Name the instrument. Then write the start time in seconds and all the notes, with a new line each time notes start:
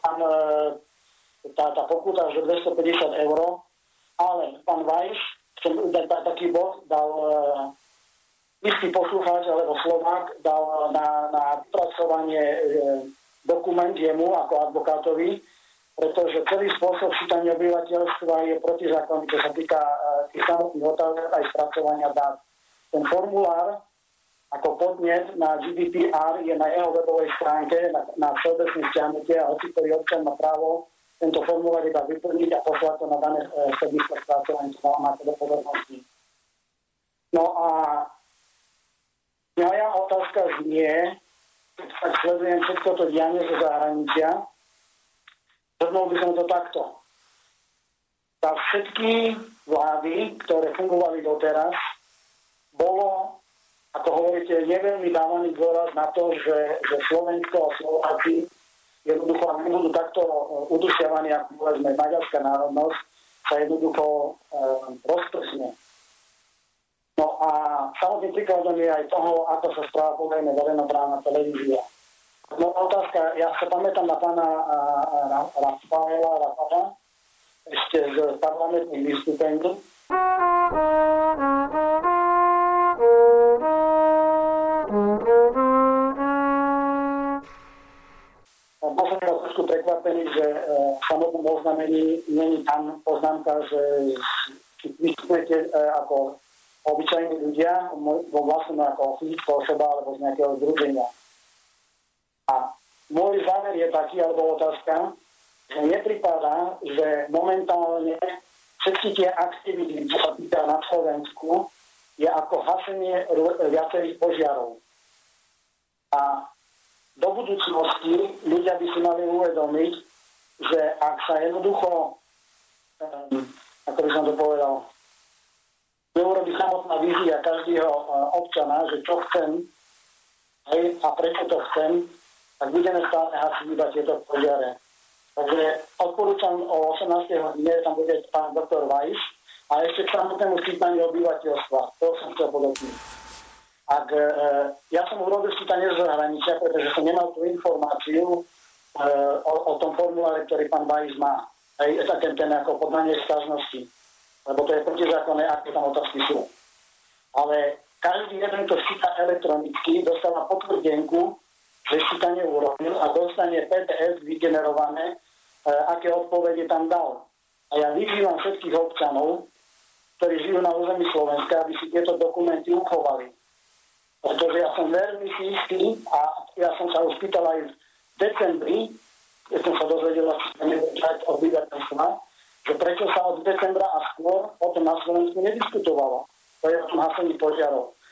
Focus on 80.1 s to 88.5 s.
trombone
80.10 F#4
80.39 F4
80.73 D#4
81.37 C#4
81.72 D#4
82.02 F4
82.97 A#3
83.60 D#4
84.88 G#3
85.21 A#3
85.53 C4
86.15 C#4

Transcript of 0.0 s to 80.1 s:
tam e, tá, tá pokuta že 250 eur, ale pán Vajš, chcem dať taký bod, dal e, istý poslucháč alebo Slovák dal na, na pracovanie e, dokument jemu ako advokátovi, pretože celý spôsob sčítania obyvateľstva je protizákonný, čo sa týka e, tých samotných otázok aj spracovania dát. Ten formulár ako podnet na GDPR je na jeho webovej stránke na, na všeobecné stiahnutie a hoci ktorý občan má právo tento formulár iba vyplniť a poslať to na dané e, sedisko spracovania, čo má to do pozornosti. No a moja otázka znie, keď sledujem všetko to dianie zo zahraničia, zhrnul by som to takto. Za všetky vlády, ktoré fungovali doteraz, bolo ako hovoríte, neveľmi dávaný dôraz na to, že, že Slovensko a Slováci jednoducho, ak nebudú takto e, udržiavaní, ako povedzme maďarská národnosť, sa jednoducho e, rozprsne. No a samotným príkladom je aj toho, ako sa správa povedzme verejnoprávna televízia. No otázka, ja sa pamätám na pána Rafaela Rafaela, ešte z parlamentných vystúpení,